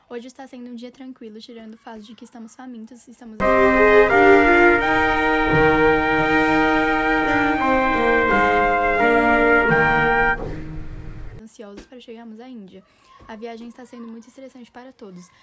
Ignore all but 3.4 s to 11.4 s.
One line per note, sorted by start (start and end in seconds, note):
3.40 4.10 C4
3.40 3.75 G4
3.40 4.09 C5
3.40 4.09 D#5
3.75 4.09 G#4
4.09 4.79 D4
4.09 4.44 G4
4.09 7.58 A#4
4.09 4.79 F5
4.45 4.79 F4
4.79 5.49 D#4
4.79 9.00 D#4
4.79 8.29 G5
5.52 6.19 D#3
6.19 7.23 D#4
7.25 7.58 D4
7.58 7.93 C4
7.58 8.99 C5
7.94 8.29 A#3
8.30 9.01 G#3
8.30 9.69 F5
8.99 9.69 A#3
8.99 9.66 D4
8.99 10.38 A#4
9.66 10.39 D#3
9.66 10.36 A#3
9.66 10.39 G5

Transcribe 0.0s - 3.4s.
Hoje está sendo um dia tranquilo, tirando o fato de que estamos famintos e estamos